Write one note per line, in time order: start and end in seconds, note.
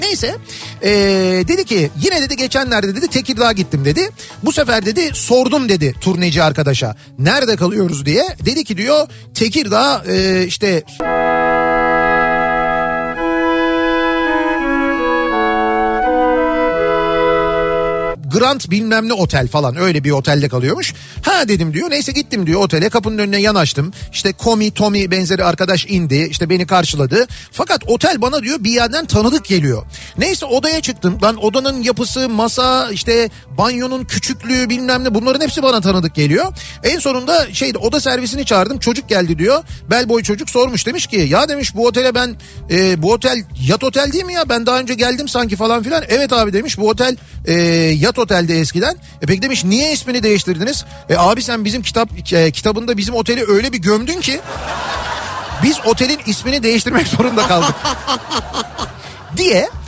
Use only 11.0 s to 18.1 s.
11.00 13.15 E3
11.00 13.18 B3
11.00 13.16 G#4
11.00 13.13 E5
13.13 14.22 E4
13.13 16.00 E4
13.13 14.59 B4
13.13 15.28 G#5
14.25 14.59 D#4
14.59 14.95 C#4
14.59 16.02 C#5
14.95 15.30 B3
15.30 16.01 A3
15.30 16.35 F#5
16.00 16.71 B3
16.00 16.72 D#4
16.00 18.15 B4
16.35 18.14 E5
16.71 18.14 E3
16.71 18.15 G#4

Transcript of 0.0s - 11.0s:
Neyse ee, dedi ki yine dedi geçenlerde dedi Tekirdağ'a gittim dedi. Bu sefer dedi sordum dedi turneci arkadaşa nerede kalıyoruz diye. Dedi ki diyor Tekirdağ e, işte